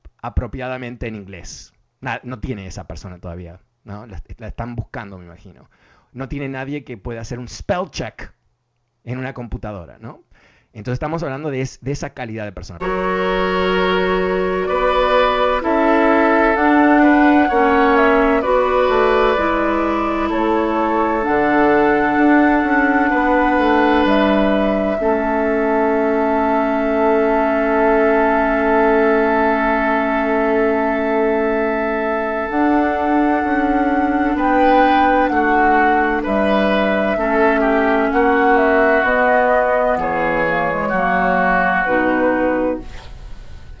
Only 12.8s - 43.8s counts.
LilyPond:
<<
  \new Staff \with { instrumentName = "flute" } { \time 4/4 \tempo 4 = 64 cis''2 d''4 e''4 | fis''4. e''8 d''2 | cis''4 fis''2. | e''1~ |
e''1~ | e''4 fis''2 g''4 | fis''4 e''2 fis''8 e''8 | dis''4 cis''2 b'4 | }
  \new Staff \with { instrumentName = "oboe" } { \time 4/4 ais'2 b'4 a'4~ | a'8 b'8 cis''4 b'2 | a'2. b'4~ | b'4 a'2.~ |
a'1~ | a'2. b'4 | fis'4 b'4 a'8 g'8 fis'4~ | fis'4 gis'4 fis'2 | }
  \new Staff \with { instrumentName = "clarinet" } { \time 4/4 fis'2. e'4 | d'4 cis'4 fis'4 e'4~ | e'4 d'2.~ | d'4 cis'2.~ |
cis'1~ | cis'4 d'2.~ | d'2 cis'2 | b4. ais16 gis16 ais4 dis'4 | }
  \new Staff \with { instrumentName = "bassoon" } { \time 4/4 fis2 b4 cis'4 | d'4 ais4 b8 a8 gis4 | a4 d4 d'8 cis'8 b8 a8 | g4 a2.~ |
a1~ | a4 d'4 cis'4 b4 | a4 g4 a4 ais4 | b4 e4 fis4 b,4 | }
>>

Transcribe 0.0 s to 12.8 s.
apropiadamente en inglés. no tiene esa persona todavía. ¿no? la están buscando, me imagino no tiene nadie que pueda hacer un spell check en una computadora, ¿no? Entonces estamos hablando de, esa calidad de persona.